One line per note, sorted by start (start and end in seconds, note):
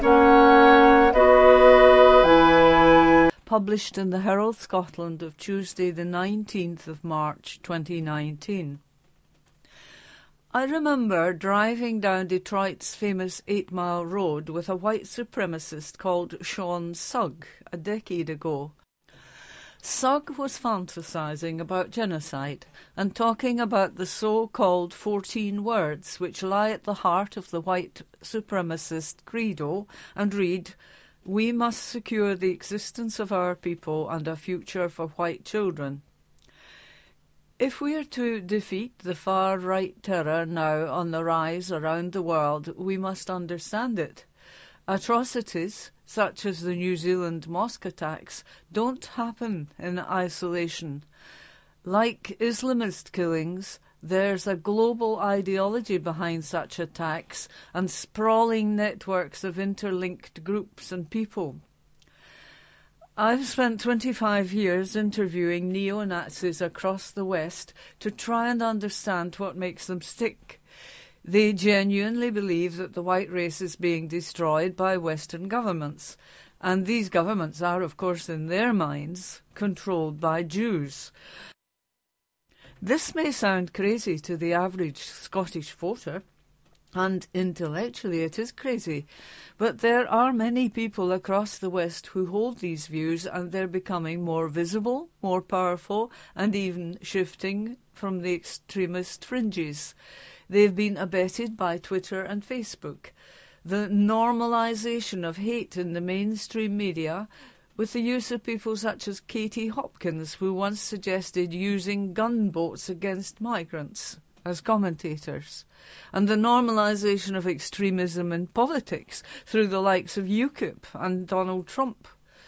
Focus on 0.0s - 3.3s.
0.00 1.12 A#3
0.00 1.11 C#4
0.00 1.13 C#5
0.00 1.13 F#5
1.12 2.23 B3
1.12 2.25 F#4
1.12 3.30 B4
1.12 2.23 D#5
2.23 3.30 E3
2.23 3.30 E4
2.23 3.30 G#5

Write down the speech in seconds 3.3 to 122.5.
published in the Herald Scotland of Tuesday, the 19th of March 2019. I remember driving down Detroit's famous Eight Mile Road with a white supremacist called Sean Sugg a decade ago. Sugg was fantasizing about genocide and talking about the so called 14 words which lie at the heart of the white supremacist credo and read, We must secure the existence of our people and a future for white children. If we are to defeat the far right terror now on the rise around the world, we must understand it. Atrocities, such as the New Zealand mosque attacks, don't happen in isolation. Like Islamist killings, there's a global ideology behind such attacks and sprawling networks of interlinked groups and people. I've spent 25 years interviewing neo Nazis across the West to try and understand what makes them stick. They genuinely believe that the white race is being destroyed by Western governments. And these governments are, of course, in their minds, controlled by Jews. This may sound crazy to the average Scottish voter, and intellectually, it is crazy. But there are many people across the West who hold these views, and they're becoming more visible, more powerful, and even shifting from the extremist fringes. They've been abetted by Twitter and Facebook. The normalisation of hate in the mainstream media with the use of people such as Katie Hopkins, who once suggested using gunboats against migrants as commentators, and the normalisation of extremism in politics through the likes of UKIP and Donald Trump.